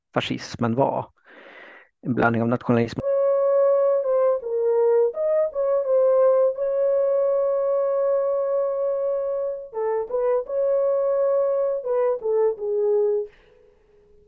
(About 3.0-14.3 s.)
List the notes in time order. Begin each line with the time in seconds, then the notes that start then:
3.00 C#5
4.04 C5
4.42 A#4
5.14 D#5
5.52 C#5
5.84 C5
6.55 C#5
9.72 A4
10.09 B4
10.46 C#5
11.84 B4
12.21 A4
12.57 G#4